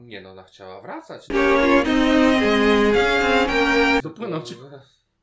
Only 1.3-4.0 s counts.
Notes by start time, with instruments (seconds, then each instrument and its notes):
1.30 cello A#3, viola C#4, violin G4 C#5
1.62 violin F4
1.83 viola C4, cello C4, violin D#4 D#5
2.39 cello G#3, violin G#4
2.93 viola C#4, cello C#4, violin F5
3.21 cello C4
3.47 cello A#3, violin A#4 G5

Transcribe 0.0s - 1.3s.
nie no, ona chciała wracać.